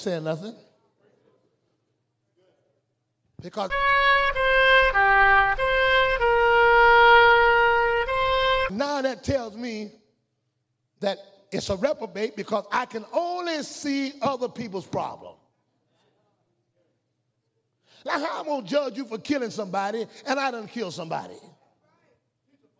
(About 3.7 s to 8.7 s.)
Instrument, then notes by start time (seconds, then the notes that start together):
oboe
3.70 C#5
4.34 C5
4.93 G4
5.58 C5
6.19 A#4
8.06 C5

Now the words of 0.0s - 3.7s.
saying nothing. Because